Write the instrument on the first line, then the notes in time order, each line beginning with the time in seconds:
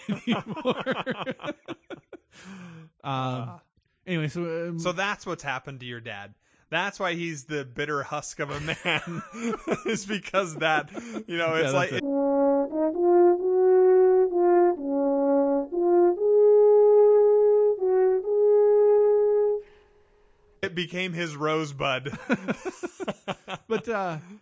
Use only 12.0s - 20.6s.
horn
12.00 C#4
12.70 D#4
12.93 F4
13.38 F#4
14.30 F4
14.76 C#4
15.71 F4
16.16 G#4
17.77 F#4
18.23 G#4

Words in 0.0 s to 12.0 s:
anymore. um. Anyway, so um, So that's what's happened to your dad. That's why he's the bitter husk of a man. is because that you know it's Yeah, like it.